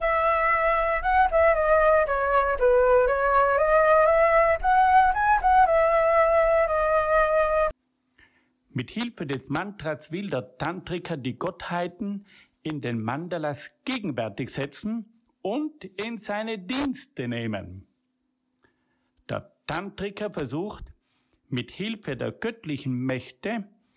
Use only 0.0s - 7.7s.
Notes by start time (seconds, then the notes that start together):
0.00 E5
1.02 F#5
1.31 E5
1.54 D#5
2.06 C#5
2.59 B4
3.07 C#5
3.58 D#5
4.06 E5
4.61 F#5
5.14 G#5
5.41 F#5
5.65 E5
6.67 D#5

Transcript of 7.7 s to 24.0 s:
Mit Hilfe des Mantras will der Tantriker die Gottheiten in den Mandalas gegenwärtig setzen und in seine Dienste nehmen. Der Tantriker versucht, mit Hilfe der göttlichen Mächte